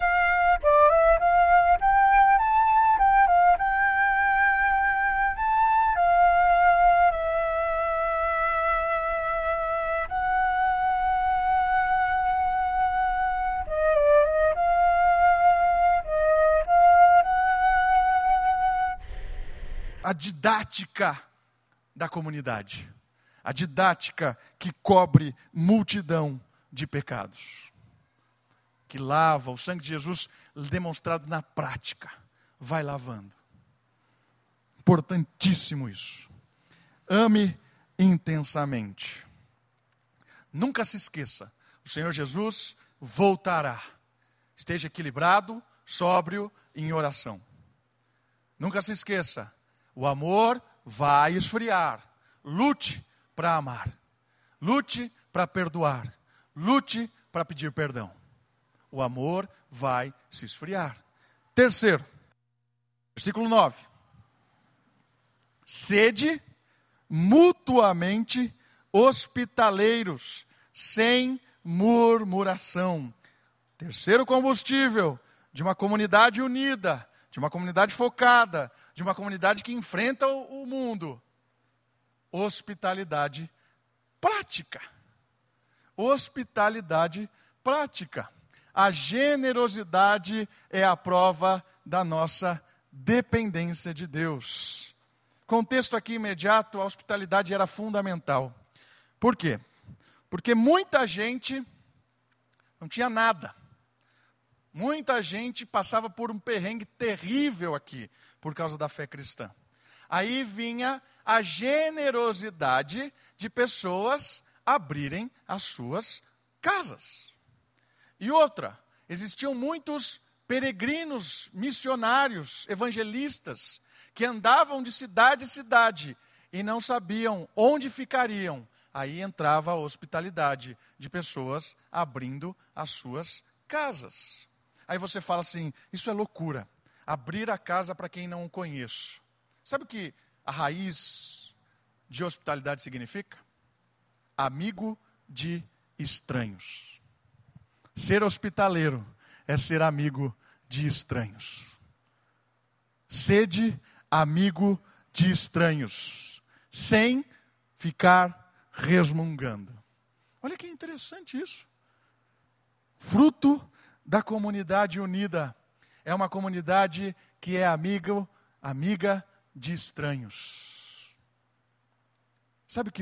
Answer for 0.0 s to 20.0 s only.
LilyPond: \new Staff \with { instrumentName = "flute" } { \time 4/4 \tempo 4 = 101 f''4 d''8 e''8 f''4 g''4 | a''4 g''8 f''8 g''2~ | g''4 a''4 f''2 | e''1~ |
e''4 fis''2.~ | fis''2. dis''8 d''8 | dis''8 f''2~ f''8 dis''4 | f''4 fis''2. | }